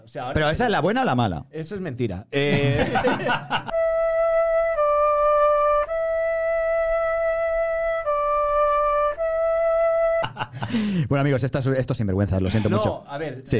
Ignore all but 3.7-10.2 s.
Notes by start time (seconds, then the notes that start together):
3.70 E5
4.76 D5
5.87 E5
8.04 D5
9.16 E5